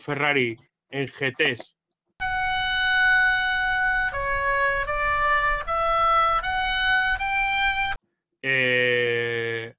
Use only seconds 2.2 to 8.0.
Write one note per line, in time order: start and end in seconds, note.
2.20 4.12 F#5
4.12 4.86 C#5
4.86 5.63 D5
5.66 6.42 E5
6.42 7.18 F#5
7.18 7.95 G5